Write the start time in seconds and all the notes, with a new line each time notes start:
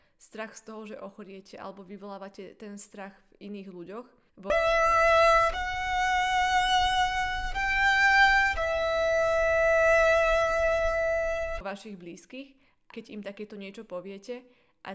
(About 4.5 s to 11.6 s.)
4.50 E5
5.53 F#5
7.53 G5
8.56 E5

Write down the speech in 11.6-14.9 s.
vašich blízkych, keď im takéto niečo poviete a